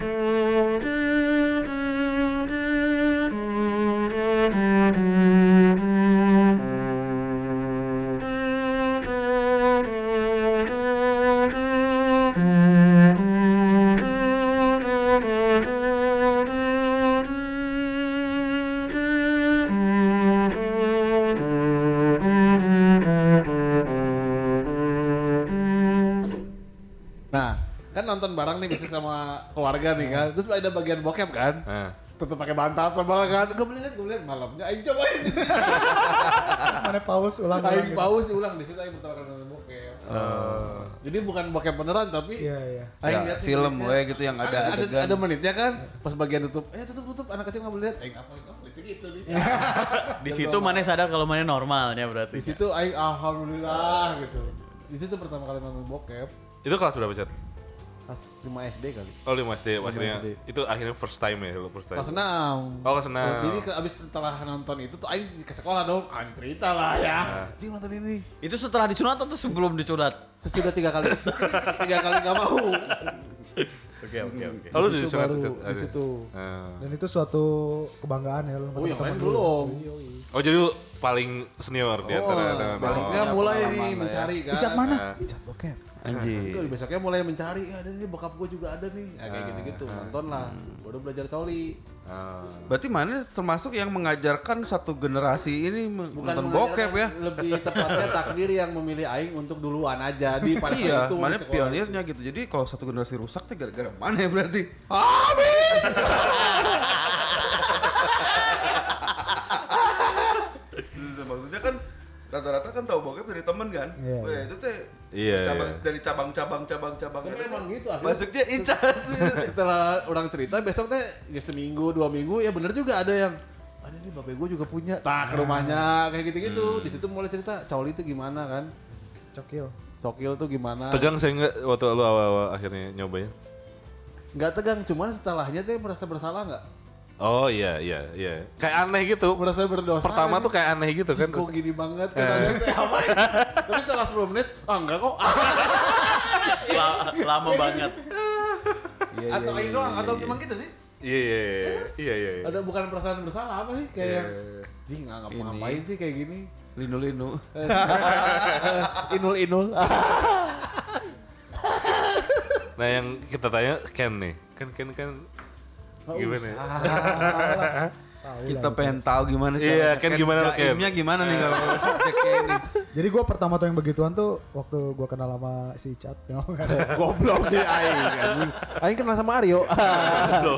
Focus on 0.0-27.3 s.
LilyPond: \new Staff \with { instrumentName = "cello" } { \time 4/4 \tempo 4 = 73 a4 d'4 cis'4 d'4 | gis4 a8 g8 fis4 g4 | c2 c'4 b4 | a4 b4 c'4 f4 |
g4 c'4 b8 a8 b4 | c'4 cis'2 d'4 | g4 a4 d4 g8 fis8 | e8 d8 c4 d4 g4 | }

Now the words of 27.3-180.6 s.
Nah, kan nonton bareng nih bisa sama keluarga nih kan. Terus ada bagian bokep kan. Tetep pakai bantal sama kan. Gue beli liat, gue liat malamnya aing cobain. Terus mana paus ulang aing gitu. paus ulang di situ aing pertama kali nonton bokep. Jadi bukan bokep beneran tapi Iya, iya. Aing Ya, lihat film we gitu yang ada ada, adegan. ada menitnya kan pas bagian tutup eh tutup tutup anak kecil nggak boleh lihat aing apa apa gitu nih Di situ mana sadar kalau mana normalnya berarti. di situ aing alhamdulillah gitu di situ pertama kali nonton bokep Itu kelas berapa cat? Pas 5 SD kali Oh 5 SD akhirnya. SD. Itu akhirnya first time ya lo first time. kelas 6 Oh, kelas enam. jadi ke, abis setelah nonton itu tuh aing ke sekolah dong aing cerita lah ya Cing nonton ini Itu setelah disunat atau sebelum disunat? sesudah tiga kali tiga kali nggak mau Oke oke oke. Oh, lu Di situ sana baru, di situ Ah. Dan itu suatu kebanggaan ya lu sama Oh, yang teman-teman lain dulu. belum. Oh jadi lu paling senior di antara oh, teman-teman. besoknya Oh, mulai nih ya. mencari kan Icat mana? Ah. Icat bokep. Anjir. Itu besoknya mulai mencari, ya ada nih bokap gue juga ada nih. Nah, kayak gitu-gitu, nonton lah. Baru belajar coli. Ah. Berarti mana termasuk yang mengajarkan satu generasi ini men- nonton bokep ya? Lebih tepatnya takdir yang memilih aing untuk duluan aja di pada Iya, itu. mana pionirnya gitu. Jadi kalau satu generasi rusak tuh gara-gara mana ya berarti? Amin. Maksudnya kan rata-rata kan tahu bokep dari temen kan? Iya, Wah, iya. cabang iya. dari cabang-cabang cabang-cabang Tapi itu emang gitu, akhirnya- Masuknya icat. Setelah orang cerita besok teh ya seminggu dua minggu ya bener juga ada yang ada nih bapak gue juga punya tak ke rumahnya kayak gitu-gitu Hmm. di situ mulai cerita coli itu gimana kan Cokil. cokil tuh gimana Tegang saya nggak waktu lu awal-awal akhirnya nyobain? nggak tegang cuman setelahnya teh merasa bersalah nggak Oh iya iya iya. Kayak aneh gitu. merasa berdosa Pertama kan? tuh kayak aneh gitu kan. kok gini banget kan ada teh apa ya? tapi setelah 10 menit ah enggak kok La- lama banget. Iya, atau iya, aing iya, doang iya, atau iya. emang gitu sih Iya iya iya iya iya. ada bukan perasaan bersalah apa sih kayak yang iya. jing nggak ngapain sih kayak gini Linu-linu. inul inul Nah yang kita tanya Ken nih, kan Ken kan gimana? ya? Tahu Kita lah. pengen tahu gimana Iya, Ken gimana, Ken? Gimana nih kalau cek ini. Jadi gue pertama tuh yang begituan tuh waktu gue kenal sama si Icat. goblok sih aing anjing aing kenal sama Aryo